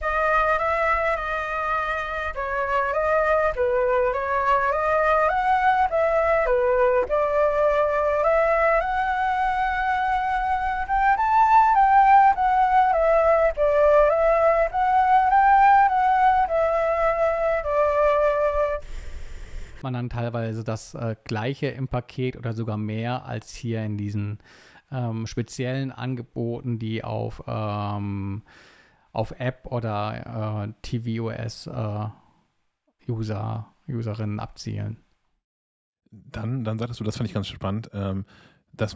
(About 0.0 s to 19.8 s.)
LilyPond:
\new Staff \with { instrumentName = "flute" } { \time 4/4 \tempo 4 = 102 dis''4 e''4 dis''2 | cis''4 dis''4 b'4 cis''4 | dis''4 fis''4 e''4 b'4 | d''2 e''4 fis''4~ |
fis''2~ fis''8 g''8 a''4 | g''4 fis''4 e''4 d''4 | e''4 fis''4 g''4 fis''4 | e''2 d''2 | }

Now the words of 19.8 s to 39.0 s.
man dann teilweise das äh, gleiche im Paket oder sogar mehr als hier in diesen ähm, speziellen Angeboten, die auf, ähm, auf App oder äh, tvOS äh, User, Userinnen abzielen. Dann, dann sagtest du, das fand ich ganz spannend, ähm, dass